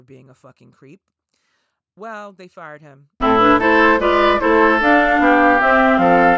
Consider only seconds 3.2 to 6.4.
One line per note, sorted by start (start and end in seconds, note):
3.20 3.59 A2
3.20 3.39 C4
3.20 3.59 E4
3.20 3.38 A4
3.38 3.59 D4
3.38 3.58 B4
3.59 3.99 A3
3.59 3.99 E4
3.59 3.99 A4
3.59 4.00 C5
3.99 4.39 G#3
3.99 4.39 F4
3.99 4.40 B4
3.99 4.40 D5
4.39 4.81 A3
4.39 4.79 E4
4.39 5.20 A4
4.39 4.80 C5
4.81 5.19 D4
4.81 5.59 D4
4.81 5.61 F5
5.19 5.59 B3
5.19 6.00 G4
5.59 6.38 C4
5.59 5.98 C4
5.59 5.98 E5
5.98 6.38 F3
5.98 6.38 A4
5.98 6.38 F5